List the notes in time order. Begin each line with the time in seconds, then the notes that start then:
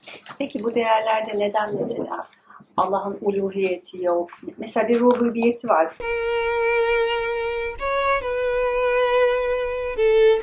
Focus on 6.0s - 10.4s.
6.00 A#4
7.79 C#5
8.21 B4
9.96 A4